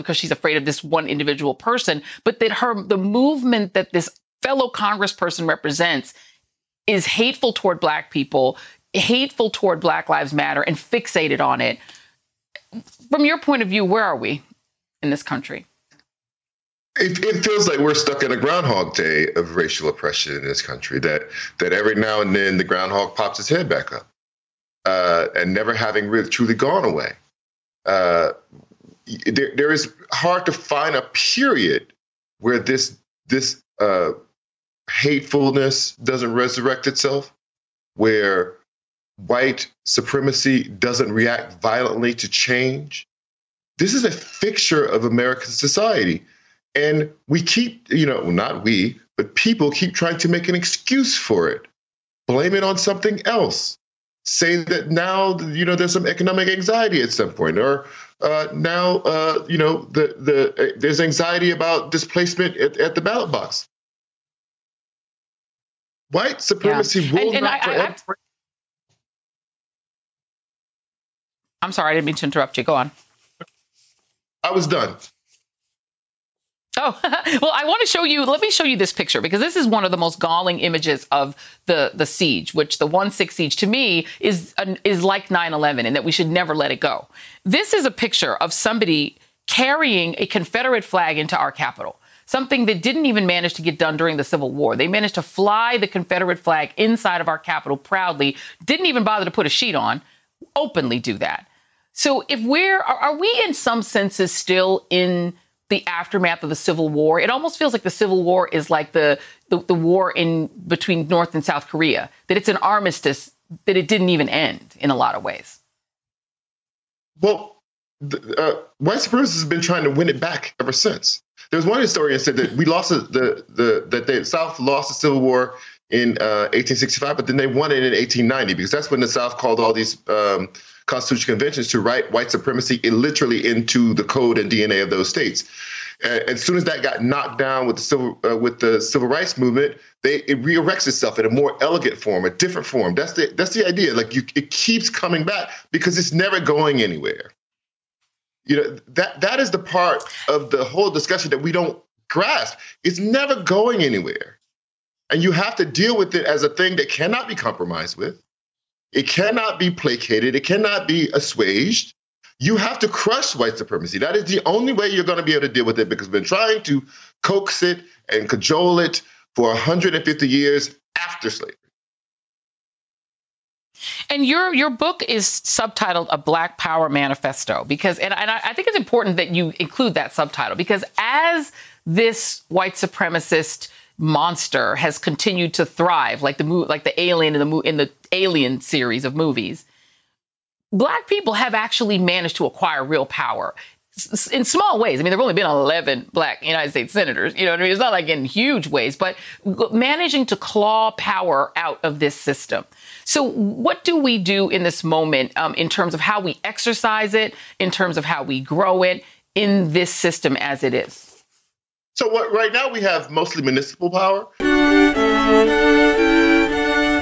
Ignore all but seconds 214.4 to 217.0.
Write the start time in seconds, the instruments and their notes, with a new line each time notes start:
214.40 viola D4, cello D4, violin F#4 F#5
214.68 violin G4
214.92 cello A3, viola C#4, violin A4 E5
215.43 viola D4, cello D4, violin F#5
215.96 cello C#4, viola E4, violin G5
216.48 viola D4, cello D4, violin F#5